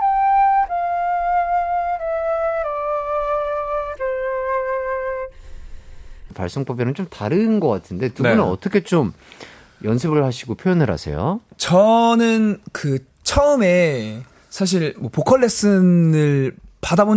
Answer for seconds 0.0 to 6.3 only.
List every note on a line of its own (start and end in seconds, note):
0.00 0.66 G5
0.68 1.99 F5
1.99 2.63 E5
2.63 3.95 D5
3.99 5.30 C5